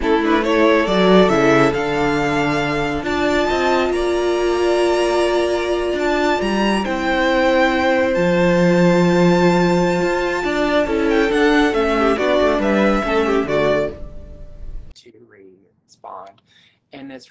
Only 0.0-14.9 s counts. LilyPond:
<<
  \new Staff \with { instrumentName = "violin" } { \time 4/4 \tempo 4 = 138 a'8 b'8 cis''4 d''4 e''4 | f''2. a''4~ | a''4 ais''2.~ | ais''4.~ ais''16 a''4 ais''4 g''16~ |
g''2~ g''8. a''4~ a''16~ | a''1~ | a''4. g''8 fis''4 e''4 | d''4 e''2 d''4 | }
  \new Staff \with { instrumentName = "violin" } { \time 4/4 e'4 a'2.~ | a'2. d''4 | dis''4 d''2.~ | d''2.~ d''8. c''16~ |
c''1~ | c''1 | d''4 a'2~ a'8 g'8 | fis'4 b'4 a'8 g'8 fis'4 | }
  \new Staff \with { instrumentName = "viola" } { \time 4/4 cis'8 d'8 e'4 fis'4 e'4 | d'2. f'4~ | f'1~ | f'2.~ f'8. e'16~ |
e'2~ e'8. f'4~ f'16~ | f'1~ | f'4 e'4 d'4 cis'4 | d'2 cis'4 a4 | }
  \new Staff \with { instrumentName = "cello" } { \time 4/4 a2 fis4 cis4 | d2. d'4 | c'4 ais2.~ | ais4.~ ais16 d'4 g4 c'16~ |
c'2~ c'8. f4~ f16~ | f2. f'4 | d'4 cis'4 d'4 a4 | b8 a8 g4 a4 d4 | }
>>